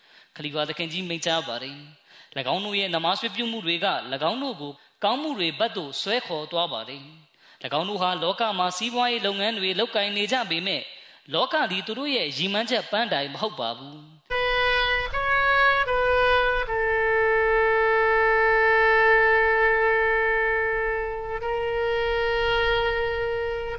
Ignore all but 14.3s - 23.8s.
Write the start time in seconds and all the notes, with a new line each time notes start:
14.30 B4
15.12 C#5
15.86 B4
16.67 A4
21.41 A#4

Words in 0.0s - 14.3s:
ခလီဖာသခင်ကြီးမိန့်ကြားပါれ၎င်းတို့ရဲ့နမတ်ပြုမှုတွေက၎င်းတို့ကိုကောင်းမှုတွေဘက်သို့ဆွဲခေါ်သွားပါれ၎င်းတို့ဟာလောကမှာစီးပွားရေးလုပ်ငန်းတွေလုပ်ကိုင်နေကြပေမဲ့လောကသည်သူတို့ရဲ့ရည်မှန်းချက်ပန်းတိုင်မဟုတ်ပါဘူး